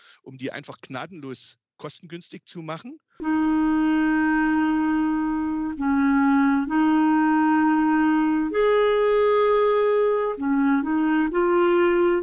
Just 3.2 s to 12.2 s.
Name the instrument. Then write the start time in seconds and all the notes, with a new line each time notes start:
clarinet
3.20 D#4
5.77 C#4
6.67 D#4
8.50 G#4
10.37 C#4
10.82 D#4
11.31 F4